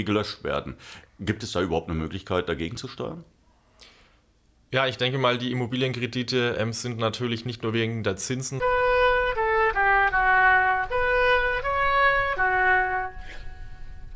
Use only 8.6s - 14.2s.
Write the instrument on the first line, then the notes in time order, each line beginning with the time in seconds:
oboe
8.60 B4
9.35 A4
9.74 G4
10.11 F#4
10.90 B4
11.62 C#5
12.36 F#4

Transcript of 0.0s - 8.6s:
gelöscht werden. Gibt es da überhaupt eine Möglichkeit, dagegen zu steuern? Ja, ich denke mal, die Immobilienkredite ähm, sind natürlich nicht nur wegen der Zinsen